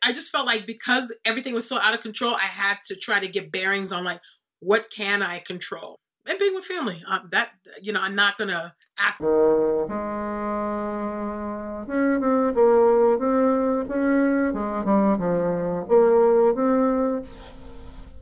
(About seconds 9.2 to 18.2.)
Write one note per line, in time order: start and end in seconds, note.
9.20 9.87 D#3
9.88 11.87 G#3
11.87 12.20 C#4
12.20 12.53 C4
12.54 13.18 A#3
13.18 13.85 C4
13.88 14.53 C#4
14.53 14.84 G#3
14.84 15.17 G3
15.18 15.84 F3
15.88 16.54 A#3
16.54 17.21 C4